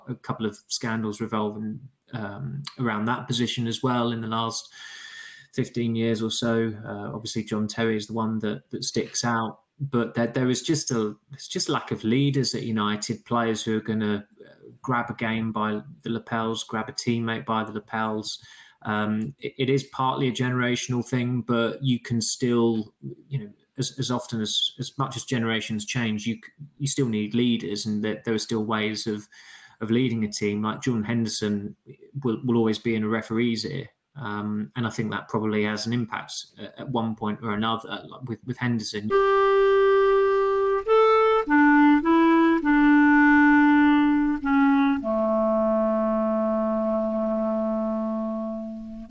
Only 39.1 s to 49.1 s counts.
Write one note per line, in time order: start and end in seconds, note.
39.10 40.84 G4
40.85 41.44 A4
41.47 42.01 D4
42.01 42.60 E4
42.62 44.38 D4
44.41 45.00 C#4
45.00 49.10 A3